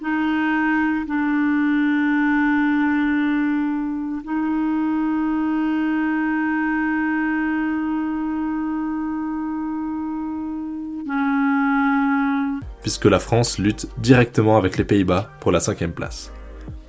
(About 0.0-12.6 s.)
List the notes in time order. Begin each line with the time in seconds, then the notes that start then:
0.00 D#4
1.06 D4
4.23 D#4
11.06 C#4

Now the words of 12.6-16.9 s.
puisque la France lutte directement avec les Pays-Bas pour la cinquième place.